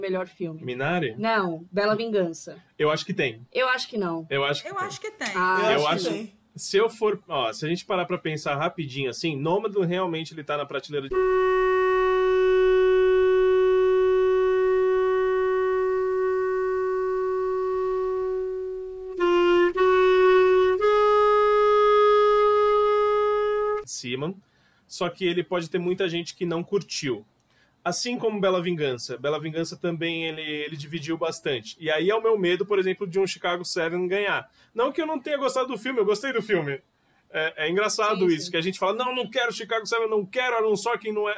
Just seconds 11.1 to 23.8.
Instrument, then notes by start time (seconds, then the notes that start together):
clarinet
11.11 F#4
19.18 F4
19.74 F#4
20.78 G#4